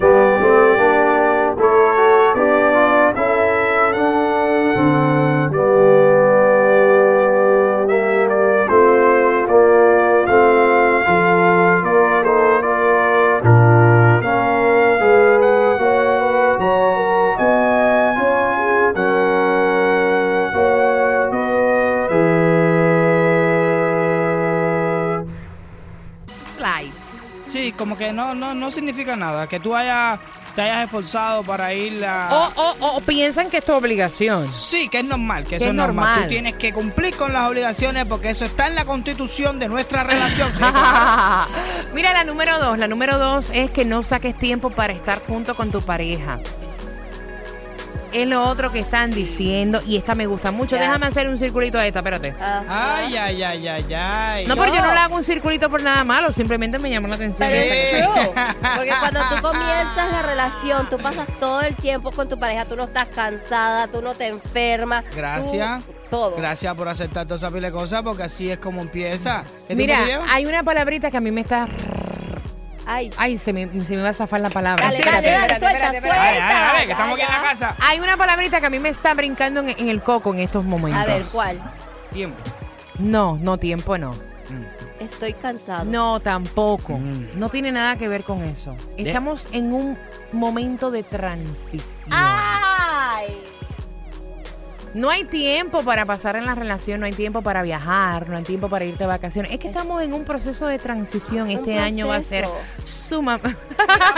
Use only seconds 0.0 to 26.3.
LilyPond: <<
  \new Staff \with { instrumentName = "trumpet" } { \time 4/4 \tempo 4 = 76 d''2 cis''4 d''4 | e''4 fis''2 d''4~ | d''2 e''8 d''8 c''4 | d''4 f''2 d''8 c''8 |
d''4 ais'4 f''4. fis''8~ | fis''4 ais''4 gis''2 | fis''2. dis''4 | e''1 | }
  \new Staff \with { instrumentName = "horn" } { \time 4/4 g'2 a'4 d'4 | a'2. g'4~ | g'2. f'4~ | f'2 a'4 ais'8 a'8 |
ais'4 f'4 ais'4 b'4 | cis''8 b'8 cis''8 ais'8 dis''4 cis''8 gis'8 | ais'2 cis''4 b'4~ | b'1 | }
  \new Staff \with { instrumentName = "trombone" } { \time 4/4 b8 c'8 d'4 e'8 fis'8 g'8 f'8 | e'4 d'4 c'4 b4~ | b2 ais4 c'4 | ais4 c'4 f'4. dis'8 |
f'4 d'4 cis'4 gis'4 | fis'2. f'4 | cis'2 fis'2 | gis'1 | }
  \new Staff \with { instrumentName = "tuba" } { \time 4/4 g8 a8 ais4 a4 b4 | cis'4 d'4 d4 g4~ | g2. a4 | ais4 a4 f4 ais4~ |
ais4 ais,4 ais4 gis4 | ais4 fis4 b4 cis'4 | fis2 ais4 b4 | e1 | }
>>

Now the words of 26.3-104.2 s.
light. Sí, como que no, no, no significa nada. Que tú hayas, te hayas esforzado para ir a... O, o, o piensan que es tu obligación. Sí, que es normal, que eso es es normal. normal. Tú tienes que cumplir con las obligaciones porque eso está en la constitución de nuestra relación. Mira, la número dos. La número dos es que no saques tiempo para estar junto con tu pareja. Es lo otro que están diciendo y esta me gusta mucho. Yes. Déjame hacer un circulito a esta, espérate. Ajá. Ay, ay, ay, ay, ay. No, pero yo No. le hago un circulito por nada malo, simplemente me llamó la atención. Pero Sí. es true. Porque cuando tú comienzas la relación, tú pasas todo el tiempo con tu pareja, tú no estás cansada, tú no te enfermas. tú- Gracias. todo. Gracias por aceptar toda esa pila de cosas porque así es como empieza. ¿Qué tiempo Mira, hay una palabrita que a mí me está... Ay, Ay, se me, se me va a zafar la palabra. Dale, dale, dale, suelta, espérate, Dale, espérate. dale, dale, que estamos aquí en la casa. Hay una palabrita que a mí me está brincando en, en el coco en estos momentos. a ver, ¿cuál? Tiempo. No, no, tiempo no. Estoy cansado. No, tampoco. Mm. No tiene nada que ver con eso. Estamos en un momento de transición. ¡Ay! No hay tiempo para pasar en la relación, no hay tiempo para viajar, no hay tiempo para irte de vacaciones. Es que estamos en un proceso de transición. Este año va a ser